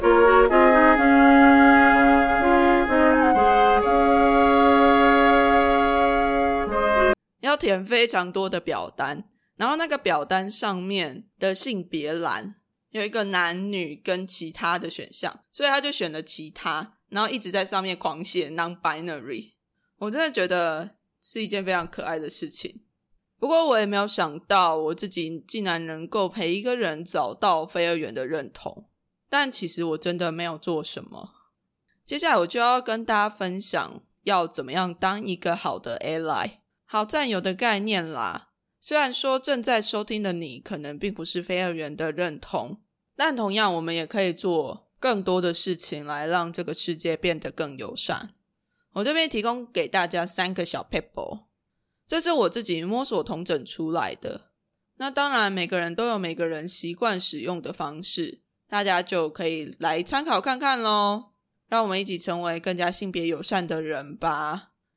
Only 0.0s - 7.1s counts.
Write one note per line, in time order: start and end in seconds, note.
0.00 0.50 A#3
0.00 0.24 F4
0.00 0.49 A#4
0.00 0.48 C#5
0.24 0.48 F#4
0.49 0.96 C4
0.49 0.71 F4
0.49 3.34 G#4
0.49 0.96 D#5
0.71 0.95 D#4
0.96 2.39 C#4
0.96 1.91 C#4
0.96 2.88 F5
1.92 2.38 C#3
2.38 2.85 C#4
2.38 2.87 F4
2.87 3.34 C4
2.87 3.34 D#4
2.87 3.11 D#5
3.11 3.21 G#5
3.21 3.81 F#5
3.34 3.82 G#3
3.34 6.92 G#4
3.34 3.80 C5
3.80 6.66 C#4
3.80 6.66 C#5
3.80 6.67 F5
6.66 7.13 G#3
6.66 7.13 C5
6.66 7.13 D#5
6.95 7.13 F#4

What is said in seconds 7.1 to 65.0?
要填非常多的表单，然后那个表单上面的性别栏 有一个男女跟其他的选项，所以他就选了其他，然后一直在上面狂写 non-binary。我真的觉得。是一件非常可爱的事情，不过我也没有想到我自己竟然能够陪一个人找到非二元的认同。但其实我真的没有做什么。接下来我就要跟大家分享要怎么样当一个好的 ally，好战友的概念啦。虽然说正在收听的你可能并不是非二元的认同，但同样我们也可以做更多的事情来让这个世界变得更友善。我这边提供给大家三个小 paper，这是我自己摸索同整出来的。那当然，每个人都有每个人习惯使用的方式，大家就可以来参考看看喽。让我们一起成为更加性别友善的人吧。